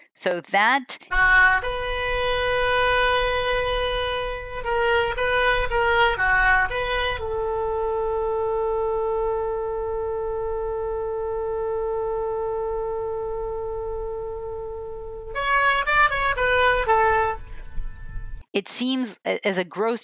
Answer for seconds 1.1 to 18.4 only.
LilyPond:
\new Staff \with { instrumentName = "oboe" } { \time 4/4 \tempo 4 = 118 fis'4 b'2.~ | b'2. ais'4 | b'4 ais'4 fis'4 b'4 | a'1~ |
a'1~ | a'1~ | a'1 | cis''4 d''8 cis''8 b'4 a'4 | }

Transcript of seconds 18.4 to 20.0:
it seems as a gross